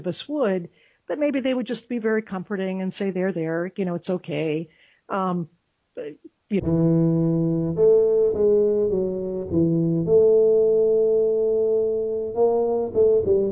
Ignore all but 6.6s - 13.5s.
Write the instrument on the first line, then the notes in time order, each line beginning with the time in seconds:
tuba
6.62 E3
7.75 A3
8.34 G#3
8.89 F#3
9.51 E3
10.05 A3
12.34 A#3
12.94 A3
13.25 G3